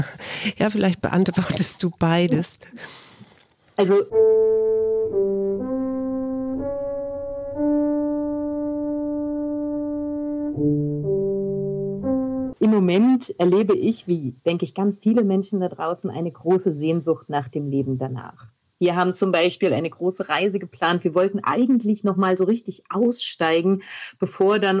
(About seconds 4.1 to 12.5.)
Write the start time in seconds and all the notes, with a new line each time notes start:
4.11 A3
5.11 G3
5.59 C4
6.58 C#4
7.55 D4
10.56 D3
11.02 G3
12.02 C4